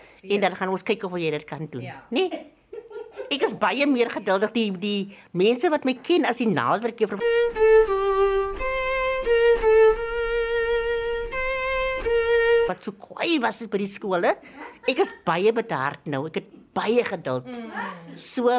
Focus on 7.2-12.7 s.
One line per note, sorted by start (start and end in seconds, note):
7.20 7.54 A#4
7.55 7.86 A4
7.86 8.55 G4
8.59 9.25 C5
9.25 9.59 A#4
9.61 9.96 A4
9.96 11.32 A#4
11.32 12.01 C5
12.04 12.69 A#4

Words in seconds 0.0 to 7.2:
en dan gaan ons kyk of jy dit kan doen. Nee. Ek is baie meer geduldig die die mense wat my ken as die naaldwerkjuffrou